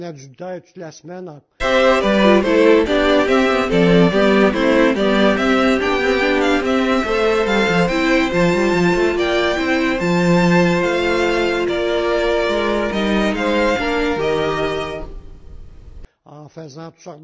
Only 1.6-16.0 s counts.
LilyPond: <<
  \new Staff \with { instrumentName = "violin" } { \time 4/4 \tempo 4 = 143 e''4 d''4 c''4 d''4 | e''4 d''2 c''4 | d''4 e''4 g''4. f''8 | e''2 f''4 g''4 |
a''2 g''2 | a''2 f''2 | d''2. dis''4 | f''2 dis''2 | }
  \new Staff \with { instrumentName = "violin" } { \time 4/4 c''4 b'4 a'4 g'4~ | g'4 a'4 g'4 e'4 | g'1~ | g'4 c''2.~ |
c''2 d''4 c''4~ | c''1 | ais'1 | c''4 ais'2. | }
  \new Staff \with { instrumentName = "viola" } { \time 4/4 g'4. f'8 e'4 d'4 | c'8 b8 c'4 b4 c'4 | b4 c'4 d'8 c'8 d'4 | c'4 a'2 e'4 |
f'2. e'4 | f'1~ | f'2. dis'4~ | dis'4 d'4 g'2 | }
  \new Staff \with { instrumentName = "cello" } { \time 4/4 c'4 g4 a4 b4 | c'4 f4 g4 a4 | g4 c'4 b2 | c'4 a4 g8 f8 c'4 |
f8 g8 f8 a8 ais4 c'4 | f2 a2 | ais2 gis4 g4 | gis4 ais4 dis2 | }
>>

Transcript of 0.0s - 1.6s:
adultère toute la semaine